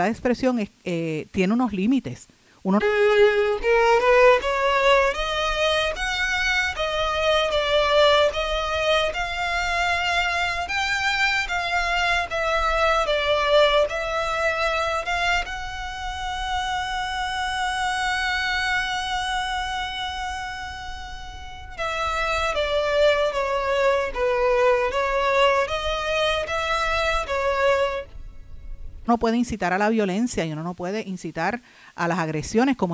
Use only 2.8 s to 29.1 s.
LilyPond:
\new Staff \with { instrumentName = "violin" } { \time 4/4 \tempo 4 = 76 gis'4 ais'8 b'8 cis''4 dis''4 | fis''4 dis''4 d''4 dis''4 | f''2 g''4 f''4 | e''4 d''4 e''4. f''8 |
fis''1~ | fis''1 | e''4 d''4 cis''4 b'4 | cis''4 dis''4 e''4 cis''4 | }